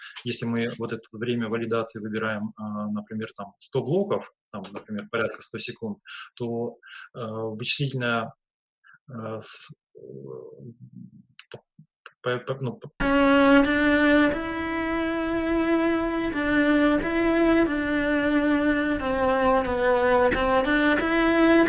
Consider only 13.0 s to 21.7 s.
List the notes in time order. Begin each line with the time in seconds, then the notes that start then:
13.00 C#4
13.65 D4
14.32 E4
16.33 D4
17.02 E4
17.66 D4
19.00 C4
19.65 B3
20.35 C4
20.65 D4
21.00 E4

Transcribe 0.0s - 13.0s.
если мы вот это время валидации выбираем, например, там 100 блоков, там, например, порядка 100 секунд, то э, вычислительная э, ну,